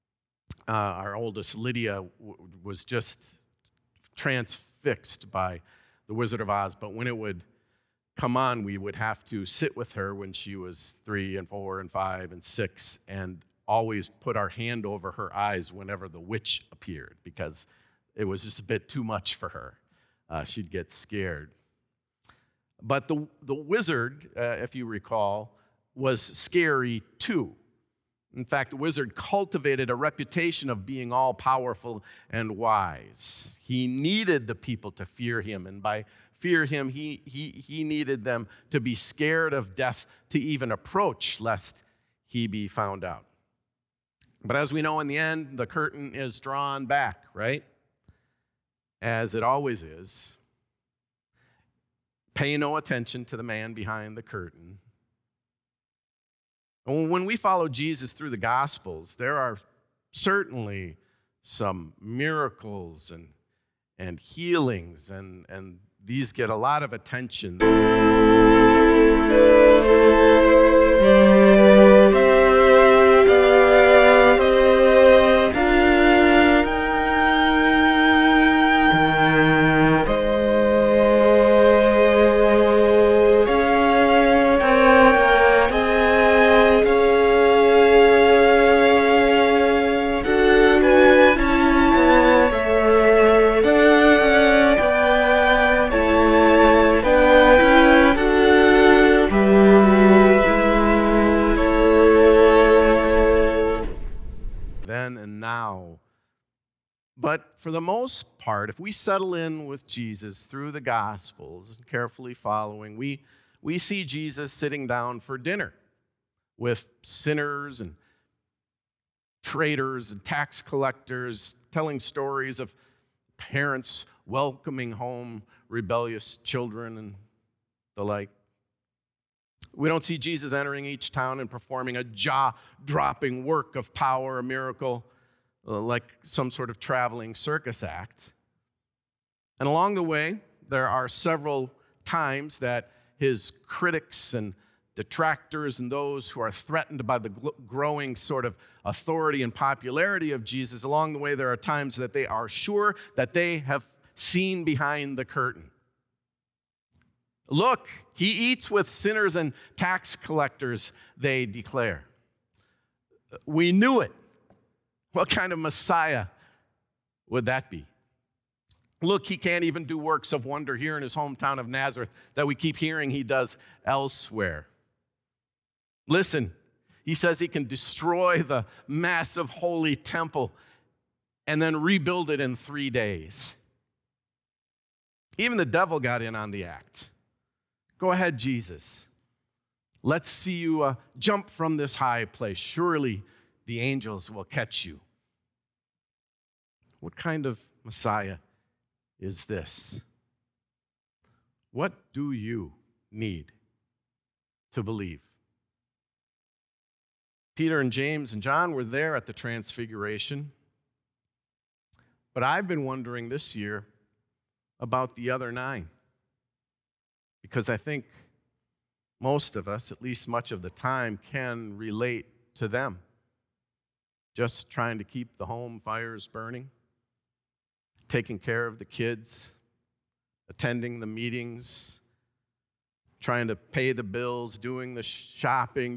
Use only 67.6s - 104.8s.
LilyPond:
<<
  \new Staff \with { instrumentName = "violin" } { \time 4/4 \tempo 4 = 53 a'4. b'8 c''4 d''4 | e''4 f''4 dis''4 f''4 | g''2. dis''4~ | dis''2 f''4 g''4 |
gis''4 f''2. | fis''8 gis''8 a''4 e''4 fis''4 | g''4 a''4 g''4 fis''4 | e''2 cis''2 | }
  \new Staff \with { instrumentName = "violin" } { \time 4/4 e'2 a'8 c''4 b'8 | c''4 d''4 c''4 ais'4~ | ais'2. c''4~ | c''2 cis''2 |
dis''4 cis''2. | a'8 b'8 cis''2 d''4~ | d''4 cis''4 b'4 a'4 | b'2 a'2 | }
  \new Staff \with { instrumentName = "viola" } { \time 4/4 c'4. d'8 e'4 g'4~ | g'2. f'4 | dis'1 | gis'2. ais'4 |
gis'1 | fis'4 e'4 a'2 | b'4 e'4 d'8 e'8 fis'4 | g'8 fis'8 e'2. | }
  \new Staff \with { instrumentName = "cello" } { \time 4/4 a,4 a2 g4 | c'4 b4 c'4 d'4 | dis'2 dis4 gis4~ | gis2 cis'4 c'8 ais8 |
c'4 cis'2. | d'4 cis'8 b8 a4 d'8 cis'8 | b4 a4 b8 cis'8 d'4 | g4 gis4 a2 | }
>>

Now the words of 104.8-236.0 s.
then and now. But for the most part, if we settle in with Jesus through the Gospels, and carefully following, we, we see Jesus sitting down for dinner with sinners and traders and tax collectors, telling stories of parents welcoming home rebellious children and the like. We don't see Jesus entering each town and performing a jaw dropping work of power, a miracle, uh, like some sort of traveling circus act. And along the way, there are several times that his critics and detractors and those who are threatened by the growing sort of authority and popularity of Jesus, along the way, there are times that they are sure that they have seen behind the curtain. Look, he eats with sinners and tax collectors, they declare. We knew it. What kind of Messiah would that be? Look, he can't even do works of wonder here in his hometown of Nazareth that we keep hearing he does elsewhere. Listen, he says he can destroy the massive holy temple and then rebuild it in three days. Even the devil got in on the act. Go ahead, Jesus. Let's see you uh, jump from this high place. Surely the angels will catch you. What kind of Messiah is this? What do you need to believe? Peter and James and John were there at the Transfiguration. But I've been wondering this year about the other nine. Because I think most of us, at least much of the time, can relate to them. Just trying to keep the home fires burning, taking care of the kids, attending the meetings, trying to pay the bills, doing the shopping,